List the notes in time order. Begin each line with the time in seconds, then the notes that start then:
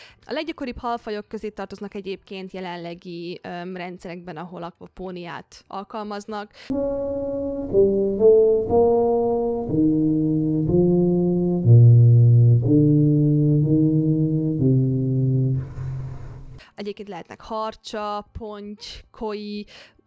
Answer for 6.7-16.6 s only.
6.70 C#4
7.71 G3
8.18 A3
8.69 A#3
9.69 D#3
10.67 F3
11.64 A#2
12.65 D3
13.63 D#3
14.58 C3